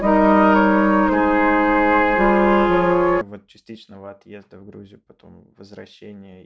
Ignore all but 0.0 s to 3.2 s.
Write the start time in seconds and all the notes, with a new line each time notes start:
0.00 G3 D#4 A#4 D#5
0.54 C#5
1.08 G#3 G#4 C5
2.16 G3 F4
2.67 F3 C#5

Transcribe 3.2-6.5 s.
вот частичного отъезда в Грузию, потом возвращения